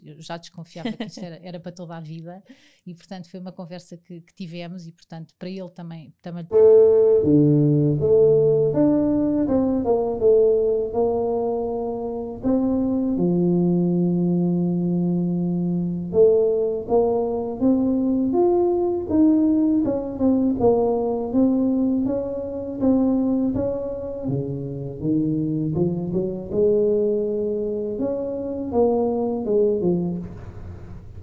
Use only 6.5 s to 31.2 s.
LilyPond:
\new Staff \with { instrumentName = "tuba" } { \time 4/4 \tempo 4 = 81 a4 d4 a4 d'4 | c'8 ais8 a4 ais2 | c'4 f2.~ | f4 a4 ais4 c'4 |
f'4 dis'4 cis'8 c'8 ais4 | c'4 cis'4 c'4 cis'4 | cis4 dis4 f8 fis8 gis4~ | gis4 cis'4 ais4 gis8 f8 | }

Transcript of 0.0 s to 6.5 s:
Eu já desconfiava que isto era, era para toda a vida, e portanto foi uma conversa que, que, tivemos, e portanto para ele também, também lhe